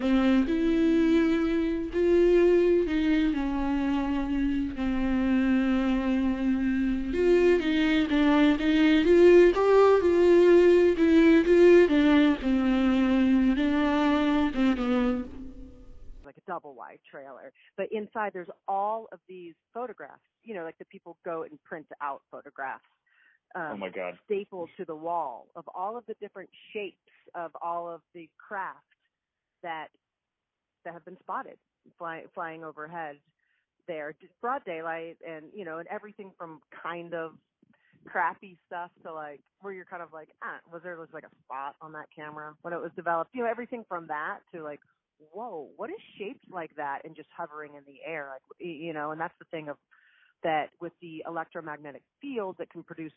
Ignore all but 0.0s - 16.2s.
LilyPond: \new Staff \with { instrumentName = "viola" } { \time 4/4 \tempo 4 = 126 c'4 e'2. | f'2 dis'4 cis'4~ | cis'2 c'2~ | c'2. f'4 |
dis'4 d'4 dis'4 f'4 | g'4 f'2 e'4 | f'4 d'4 c'2~ | c'8 d'2 c'8 b4 | }